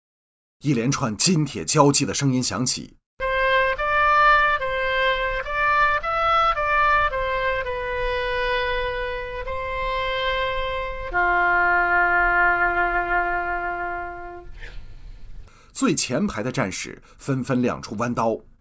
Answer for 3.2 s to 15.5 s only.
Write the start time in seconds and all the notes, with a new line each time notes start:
3.20 C5
3.77 D5
4.59 C5
5.44 D5
6.02 E5
6.55 D5
7.11 C5
7.64 B4
9.45 C5
11.11 F4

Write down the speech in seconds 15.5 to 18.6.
最前排的战士纷纷亮出弯刀。